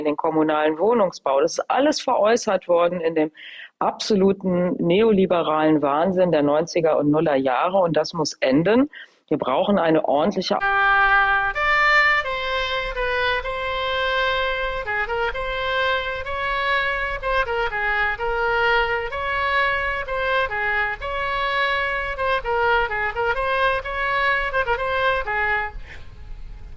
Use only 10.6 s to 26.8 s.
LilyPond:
\new Staff \with { instrumentName = "oboe" } { \time 4/4 \tempo 4 = 127 g'2 d''4. c''8~ | c''4 b'4 c''2~ | c''4 gis'8 ais'8 c''2 | cis''2 c''8 ais'8 gis'4 |
ais'2 cis''2 | c''4 gis'4 cis''2~ | cis''8 c''8 ais'4 gis'8 ais'8 c''4 | cis''4. c''16 ais'16 c''4 gis'4 | }